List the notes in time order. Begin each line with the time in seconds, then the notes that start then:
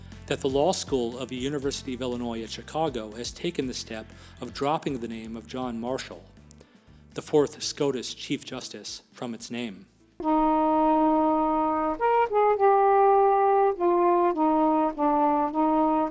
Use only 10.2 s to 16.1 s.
10.20 D#4
11.98 A#4
12.29 G#4
12.56 G4
13.75 F4
14.33 D#4
14.94 D4
15.50 D#4